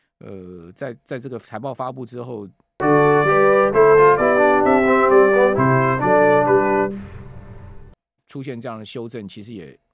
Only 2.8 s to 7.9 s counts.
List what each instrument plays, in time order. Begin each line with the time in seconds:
2.80 tuba D3, trombone F#4, horn A4, trumpet D5
3.24 tuba G3, trombone G4, horn B4
3.72 tuba A3, trombone E4, horn A4, trumpet C5
3.97 trombone F4
4.16 tuba B3, trombone E4, horn G4, trumpet D5
4.37 trombone D4
4.64 tuba C4, trumpet E5
4.86 trombone C4
5.10 tuba G3, trumpet D5
5.34 trombone B3
5.54 tuba C3, trombone E4, trumpet C5
5.98 tuba F#3, trombone D4, horn A4, trumpet D5
6.46 tuba G3, horn G4, trumpet B4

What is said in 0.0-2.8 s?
呃在在这个财报发布之后